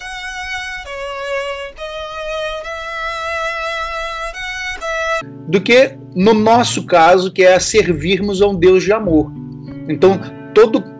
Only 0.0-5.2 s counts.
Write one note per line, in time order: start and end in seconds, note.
0.00 0.85 F#5
0.85 1.72 C#5
1.77 2.63 D#5
2.63 4.33 E5
4.33 4.77 F#5
4.81 5.21 E5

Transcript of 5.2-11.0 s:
do que no nosso caso, que é a servirmos a um Deus de amor. Então, todo